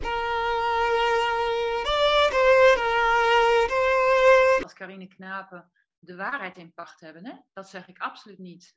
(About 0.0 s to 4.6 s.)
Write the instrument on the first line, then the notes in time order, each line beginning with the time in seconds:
violin
0.03 A#4
1.85 D5
2.32 C5
2.76 A#4
3.68 C5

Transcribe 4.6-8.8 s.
als Carine Knapen de waarheid in pacht hebben. Hè? Dat zeg ik absoluut niet.